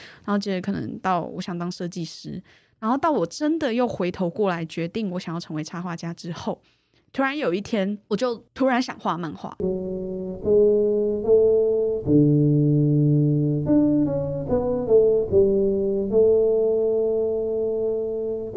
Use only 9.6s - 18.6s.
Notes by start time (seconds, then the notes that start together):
9.60 F#3
10.44 G#3
11.23 A3
12.05 D3
13.65 D4
14.06 C#4
14.49 B3
14.87 A3
15.31 G3
16.10 A3